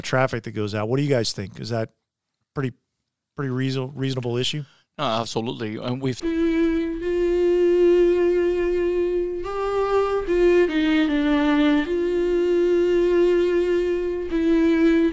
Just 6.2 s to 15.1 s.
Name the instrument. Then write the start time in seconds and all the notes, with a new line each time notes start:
viola
6.23 E4
7.01 F4
9.44 G4
10.27 F4
10.68 D#4
11.08 D4
11.86 F4
14.30 E4